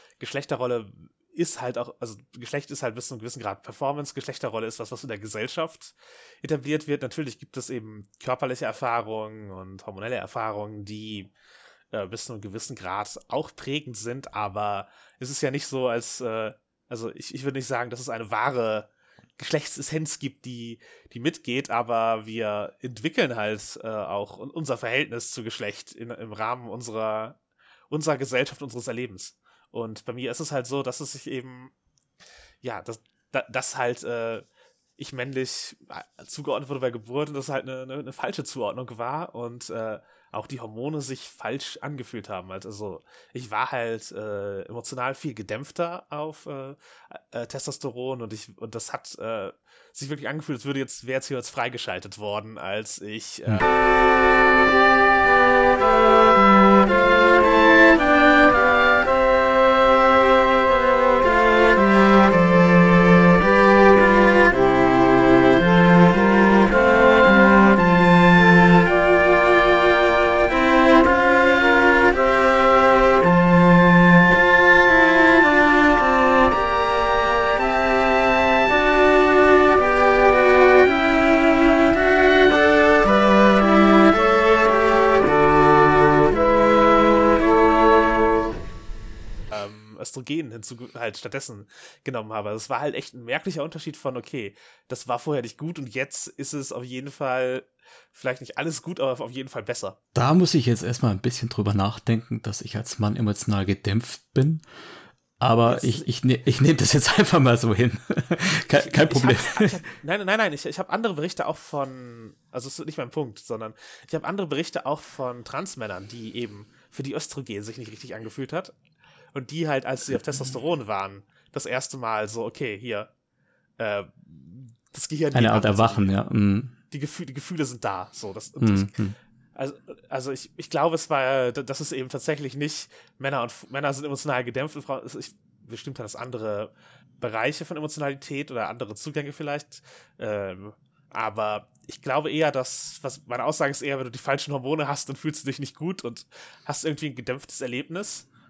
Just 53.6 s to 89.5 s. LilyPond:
<<
  \new Staff \with { instrumentName = "oboe" } { \time 4/4 \tempo 4 = 55 d''2 e''4 f''8 a''8 | g''8 f''8 e''2 f''8 e''8 | d''2 c''2 | f''4 a''4 g''2 |
f''4 e''4 a''2~ | a''4 ais''4 a''2 | g''2 fis''4 e''4~ | e''4 d''4 e''4 cis''4 | }
  \new Staff \with { instrumentName = "saxophone" } { \time 4/4 a'4 g'4 b'4 c''4 | d''4 c''2.~ | c''4 b'4 g'4 a'8 ais'8 | c''4. a'8 d''4. c''8~ |
c''8 ais'8 c''2. | d''2 e''4 d''4~ | d''4 e''4. d''4. | cis''4 a'4 b'4 a'4 | }
  \new Staff \with { instrumentName = "cello" } { \time 4/4 fis'4 g'2 f'8 e'8 | d'8 g'2~ g'8 f'8 g'8 | a'4 g'8 f'8 e'4 f'4 | c'4 f'2~ f'8 e'8 |
f'4 g'4 f'2~ | f'4 g'2 fis'4 | g'8 fis'8 e'4 fis'8 a'8 b'8 e'8 | a'8 g'8 fis'4 e'2 | }
  \new Staff \with { instrumentName = "cello" } { \time 4/4 c'4. b8 a8 g8 a4 | b4 c'4. b8 a8 g8 | f4 g4 c4 f8 g8 | a8 g8 f4 ais4. c'8 |
cis'4 c'4 f4 f'8 e'8 | d'8 c'8 ais4 c'4 d'4 | b4 cis'4 d'4 g4 | a4 d4 gis4 a4 | }
>>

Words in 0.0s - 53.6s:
Geschlechterrolle ist halt auch, also Geschlecht ist halt bis zu einem gewissen Grad Performance, Geschlechterrolle ist was, was in der Gesellschaft etabliert wird. Natürlich gibt es eben körperliche Erfahrungen und hormonelle Erfahrungen, die äh, bis zu einem gewissen Grad auch prägend sind, aber es ist ja nicht so, als, äh, also ich, ich würde nicht sagen, dass es eine wahre Geschlechtsessenz gibt, die, die mitgeht, aber wir entwickeln halt äh, auch unser Verhältnis zu Geschlecht in, im Rahmen unserer, unserer Gesellschaft, unseres Erlebens. Und bei mir ist es halt so, dass es sich eben, ja, dass, dass halt äh, ich männlich äh, zugeordnet wurde bei Geburt und das halt eine, eine, eine falsche Zuordnung war und äh, auch die Hormone sich falsch angefühlt haben. Also ich war halt äh, emotional viel gedämpfter auf äh, äh, Testosteron und ich und das hat äh, sich wirklich angefühlt, als würde jetzt wäre jetzt hier jetzt freigeschaltet worden, als ich hm.